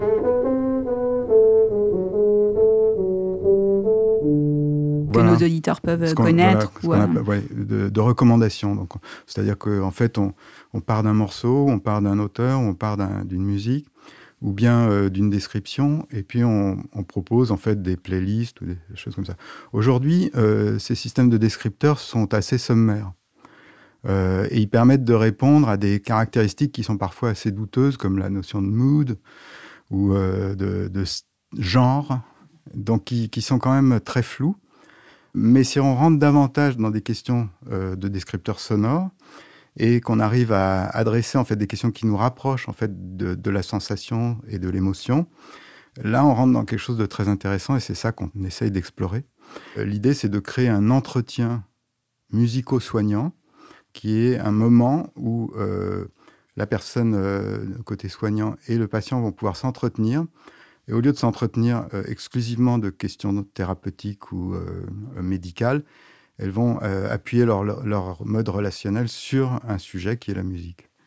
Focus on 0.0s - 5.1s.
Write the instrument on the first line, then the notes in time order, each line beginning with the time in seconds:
tuba
0.00 A3
0.23 B3
0.43 C4
0.85 B3
1.28 A3
1.69 G#3
1.91 F#3
2.12 G#3
2.55 A3
2.96 F#3
3.43 G3
3.83 A3
4.21 D3